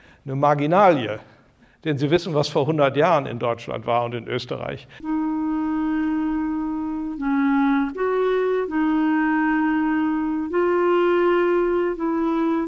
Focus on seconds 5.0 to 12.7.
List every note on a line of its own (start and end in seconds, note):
5.00 7.18 D#4
7.18 7.91 C#4
7.94 8.67 F#4
8.67 10.50 D#4
10.50 11.95 F4
11.95 12.67 E4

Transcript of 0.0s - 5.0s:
eine Marginalie, denn Sie wissen, was vor 100 Jahren in Deutschland war und in Österreich.